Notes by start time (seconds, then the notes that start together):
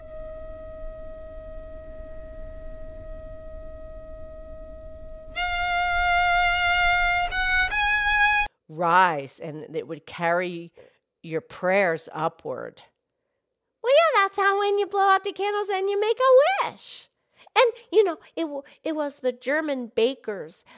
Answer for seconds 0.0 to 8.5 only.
0.00 D#5
5.35 F5
7.31 F#5
7.70 G#5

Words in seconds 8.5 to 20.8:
rise and it would carry your prayers upward. Well, yeah, that's how when you blow out the candles and you make a wish. And you know, it it was the German bakers.